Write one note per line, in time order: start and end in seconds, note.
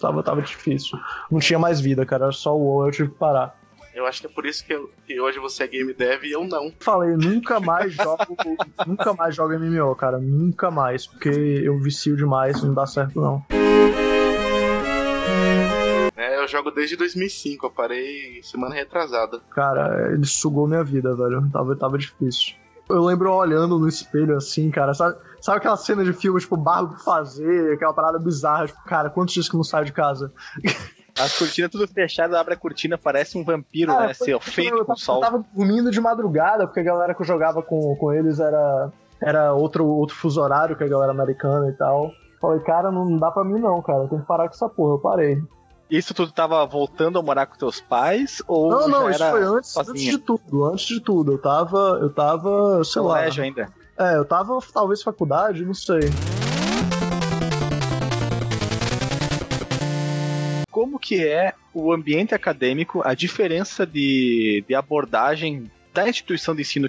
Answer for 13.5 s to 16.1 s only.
13.50 13.92 G#3
13.50 13.90 C4
13.50 13.93 D#4
13.50 13.93 G#4
13.90 14.36 C4
13.90 14.34 D#4
13.90 14.38 G#4
13.90 14.81 D#5
14.34 14.80 G#3
14.34 15.21 G#4
14.34 14.82 C5
14.80 15.24 C#4
14.80 15.68 C#5
14.80 15.03 E5
15.03 16.09 D#5
15.21 15.69 F#3
15.21 15.65 A#4
15.68 16.09 G#3
15.68 15.90 G#4
15.68 16.09 C5
15.92 16.09 F#4